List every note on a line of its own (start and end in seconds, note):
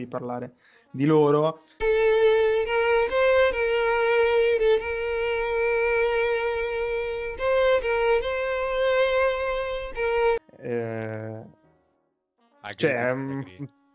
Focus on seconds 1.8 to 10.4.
1.80 2.65 A4
2.65 3.08 A#4
3.10 3.51 C5
3.51 4.58 A#4
4.58 4.79 A4
4.79 7.36 A#4
7.38 7.81 C5
7.81 8.21 A#4
8.21 9.92 C5
9.95 10.38 A#4